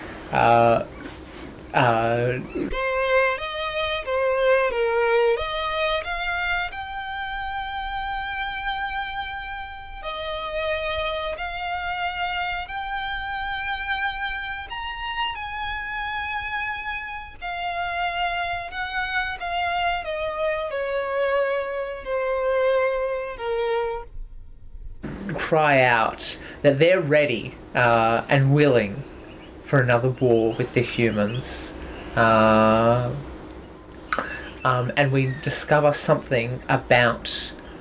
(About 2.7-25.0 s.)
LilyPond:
\new Staff \with { instrumentName = "violin" } { \time 4/4 \tempo 4 = 90 c''4 dis''4 c''4 ais'4 | dis''4 f''4 g''2~ | g''2. dis''4~ | dis''4 f''2 g''4~ |
g''2 ais''4 gis''4~ | gis''2 f''2 | fis''4 f''4 dis''4 cis''4~ | cis''4 c''2 ais'4 | }